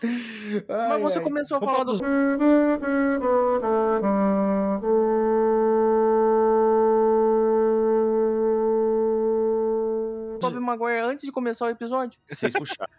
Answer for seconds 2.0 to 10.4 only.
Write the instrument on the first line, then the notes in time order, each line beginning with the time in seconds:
bassoon
2.00 C#4
2.38 D4
2.81 C#4
3.20 B3
3.61 A3
4.00 G3
4.80 A3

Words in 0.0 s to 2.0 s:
Ai, Mas você ai. começou a falar do dos...